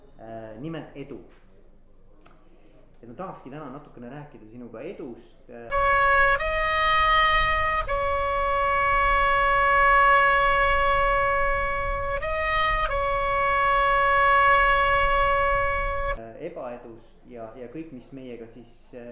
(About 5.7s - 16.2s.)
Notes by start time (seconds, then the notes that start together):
5.70 C#5
6.38 D#5
7.87 C#5
12.21 D#5
12.88 C#5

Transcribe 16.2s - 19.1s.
ebaedust ja, ja kõik, mis meiega siis